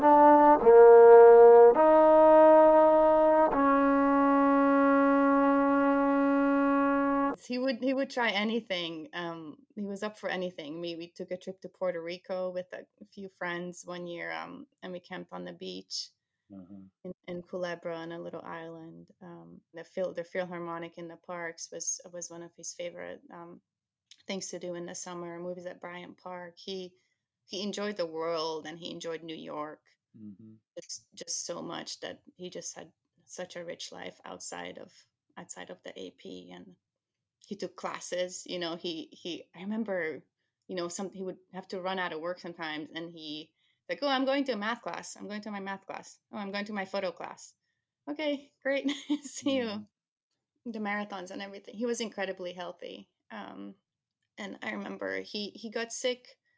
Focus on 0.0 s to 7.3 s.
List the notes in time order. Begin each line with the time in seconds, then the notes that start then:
0.00 D4
0.62 A#3
1.74 D#4
3.52 C#4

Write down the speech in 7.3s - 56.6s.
He would he would try anything. Um, he was up for anything. We we took a trip to Puerto Rico with a, few friends one year, um, and we camped on the beach mm-hmm. in, in Culebra on a little island. Um, the phil the Philharmonic in the parks was was one of his favorite um, things to do in the summer. Movies at Bryant Park. He he enjoyed the world and he enjoyed New York mm-hmm. just just so much that he just had such a rich life outside of outside of the AP and he took classes. You know, he he I remember you know some he would have to run out of work sometimes and he like, oh, I'm going to a math class. I'm going to my math class. Oh, I'm going to my photo class. Okay, great. See you. Mm-hmm. The marathons and everything. He was incredibly healthy. Um, and I remember he he got sick